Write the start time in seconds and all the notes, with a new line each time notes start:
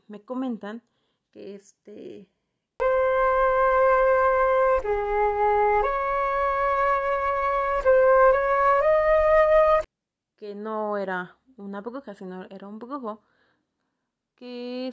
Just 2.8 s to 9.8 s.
2.80 C5
4.84 G#4
5.82 C#5
7.84 C5
8.32 C#5
8.81 D#5